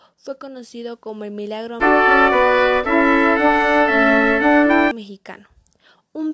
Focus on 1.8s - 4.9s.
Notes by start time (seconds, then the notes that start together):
1.80 D4 F#4 A4 D5
2.06 C#4
2.31 B3 B4
2.84 C#4 E4 A4 E5
3.36 D4 F#5
3.87 A3 C#4 E5
4.40 D4 F#5
4.65 E4 G5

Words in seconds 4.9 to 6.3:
mexicano, un